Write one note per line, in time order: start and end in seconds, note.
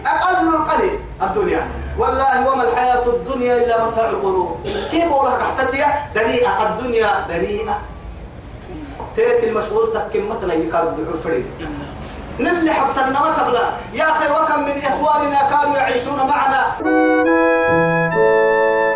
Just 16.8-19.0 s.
16.80 17.23 D#4
16.80 17.26 F#4
16.80 18.12 B4
16.80 17.24 F#5
17.23 17.66 E4
17.23 18.96 E4
17.23 18.10 G#5
17.68 18.11 E3
18.10 18.96 A3
18.10 18.96 C#5
18.10 18.96 A5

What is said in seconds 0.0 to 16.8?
أقل القليل. الدنيا. والله وما الحياة الدنيا إلا متاع الغرور. كيف أقول لك حتى دنيئة. الدنيا دنيئة. تأتي المشغول تكم مثلا يكاد بدعو فريد نلي حبتنا ما تبلا يا أخي وكم من إخواننا كانوا يعيشون معنا.